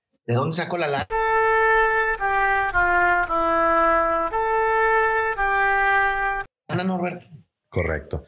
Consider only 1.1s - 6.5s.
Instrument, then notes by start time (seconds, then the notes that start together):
oboe
1.10 A4
2.19 G4
2.73 F4
3.28 E4
4.31 A4
5.36 G4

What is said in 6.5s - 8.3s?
lana, Norberto? Correcto.